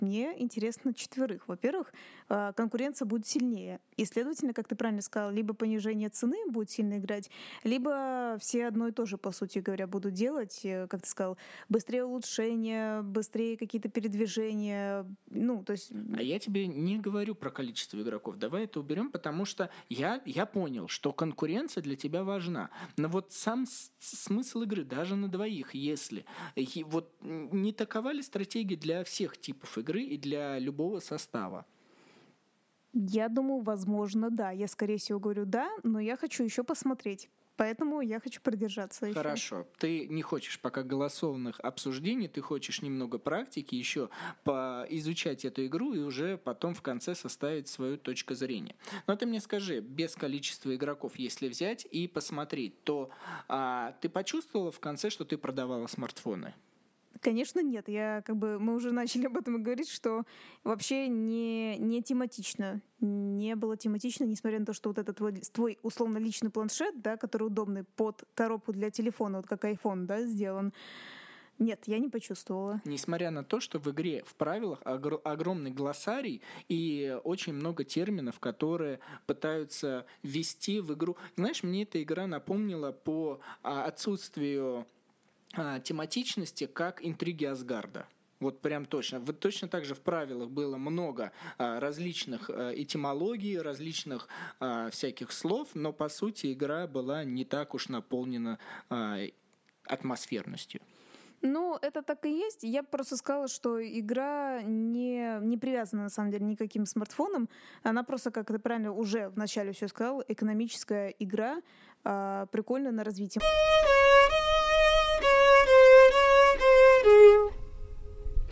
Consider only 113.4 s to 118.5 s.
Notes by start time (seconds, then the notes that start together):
113.40 D#5
113.85 C#5
114.29 D#5
115.21 C#5
115.66 C5
116.11 C#5
116.59 C5
117.03 G#4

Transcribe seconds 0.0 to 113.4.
Мне интересно четверых. Во-первых, а, конкуренция будет сильнее. И, следовательно, как ты правильно сказал, либо понижение цены будет сильно играть, либо все одно и то же, по сути говоря, будут делать, э, как ты сказал, быстрее улучшения, быстрее какие-то передвижения. Ну, то есть... А я тебе не говорю про количество игроков. Давай это уберем, потому что я, я понял, что конкуренция для тебя важна. Но вот сам смысл игры, даже на двоих, если вот не такова ли стратегия для всех типов игры и для любого состава? Я думаю, возможно, да. Я, скорее всего, говорю да, но я хочу еще посмотреть. Поэтому я хочу продержаться. Хорошо. Еще. Ты не хочешь пока голосованных обсуждений, ты хочешь немного практики, еще поизучать эту игру и уже потом в конце составить свою точку зрения. Но ты мне скажи, без количества игроков, если взять и посмотреть, то а, ты почувствовала в конце, что ты продавала смартфоны? Конечно, нет. Я как бы мы уже начали об этом говорить, что вообще не, не тематично. Не было тематично, несмотря на то, что вот этот твой, твой условно личный планшет, да, который удобный под коробку для телефона, вот как iPhone, да, сделан. Нет, я не почувствовала. Несмотря на то, что в игре в правилах огр- огромный глоссарий и очень много терминов, которые пытаются ввести в игру. Знаешь, мне эта игра напомнила по а, отсутствию а, тематичности, как интриги Асгарда. Вот прям точно. Вот точно так же в правилах было много а, различных а, этимологий, различных а, всяких слов, но по сути игра была не так уж наполнена а, атмосферностью. Ну, это так и есть. Я просто сказала, что игра не, не привязана, на самом деле, никаким смартфоном. Она просто, как ты правильно уже вначале все сказал, экономическая игра, э, прикольная на развитие.